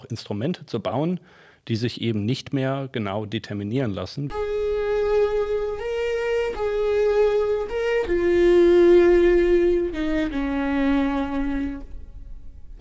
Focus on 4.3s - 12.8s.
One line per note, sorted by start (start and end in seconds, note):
4.30 5.79 G#4
5.79 6.54 A#4
6.55 7.67 G#4
7.69 8.06 A#4
8.06 9.92 F4
9.92 10.30 D#4
10.30 11.80 C#4